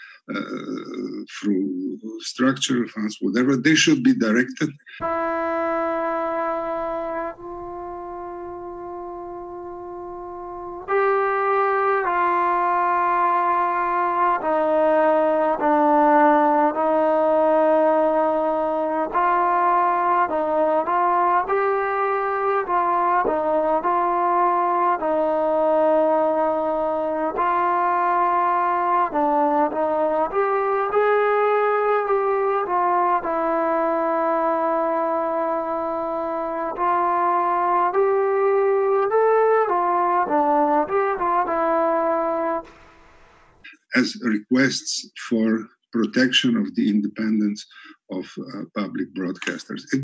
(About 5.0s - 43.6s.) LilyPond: \new Staff \with { instrumentName = "trombone" } { \time 4/4 \tempo 4 = 51 e'2 f'2~ | f'4 g'4 f'2 | dis'4 d'4 dis'2 | f'4 dis'8 f'8 g'4 f'8 dis'8 |
f'4 dis'2 f'4~ | f'8 d'8 dis'8 g'8 gis'4 g'8 f'8 | e'2. f'4 | g'4 a'8 f'8 d'8 g'16 f'16 e'4 | }